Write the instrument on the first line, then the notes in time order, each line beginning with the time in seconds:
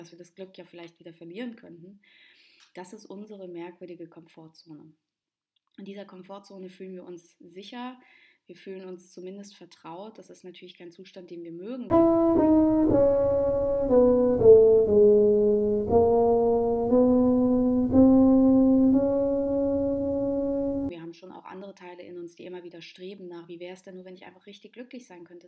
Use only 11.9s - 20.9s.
tuba
11.90 E4
12.37 D#4
12.90 C#4
13.89 B3
14.40 A3
14.86 G#3
15.90 A#3
16.90 B3
17.92 C4
18.92 C#4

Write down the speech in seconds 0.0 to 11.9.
dass wir das Glück ja vielleicht wieder verlieren könnten, das ist unsere merkwürdige Komfortzone. In dieser Komfortzone fühlen wir uns sicher, wir fühlen uns zumindest vertraut. Das ist natürlich kein Zustand, den wir mögen.